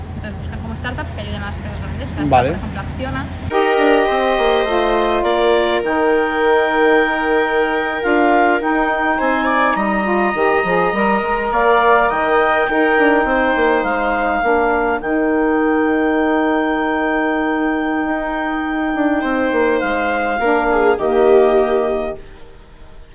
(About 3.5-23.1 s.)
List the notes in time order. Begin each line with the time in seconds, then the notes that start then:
3.50 D#4 G4 A#4 D#5
3.77 D4
4.06 C4 C5
4.37 A#3
4.64 A3 F4
5.22 A#3 A#4 D5
5.82 D#3 D#4 G5
8.01 D4 F4 F5
8.60 D#4 G5
9.17 C4 C5 G#5
9.45 D5
9.75 G3 D#5 A#5
10.03 F4
10.34 D#3 G4
10.64 F3 G#4
10.93 G3 A#4
11.22 G#3
11.50 A#3 D5 F5
12.09 D#3 D#5 G5
12.69 D#4 A#4
12.98 D4
13.24 C4 C5
13.55 A#3
13.83 G#3 F5
14.42 A#3 D4 A#4
15.00 D#3 D#4 G5
18.05 D#4
18.94 D4
19.21 C4 C5
19.51 A#3
19.79 G#3 F5
20.39 A#3 D4 A#4
20.71 G#4
20.98 D#3 A#3 G4 D#5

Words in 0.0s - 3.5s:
Entonces buscan como startups que ayuden a las empresas grandes. O sea, Vale. por ejemplo, Acciona.